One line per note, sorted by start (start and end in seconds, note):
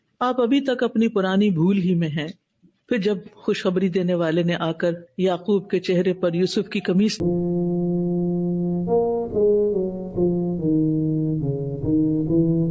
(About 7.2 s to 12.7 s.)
7.20 8.87 F3
8.87 9.29 A#3
9.33 9.72 G#3
9.72 10.14 F#3
10.15 10.58 F3
10.58 11.41 D#3
11.41 11.83 C#3
11.83 12.26 D#3
12.28 12.70 E3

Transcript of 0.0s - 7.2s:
آپ ابھی تک اپنی پرانی بھول ہی میں ہیں۔ پھر جب خوشخبری دینے والے نے آ کر یعقوب کے چہرے پر یوسف کی کمیز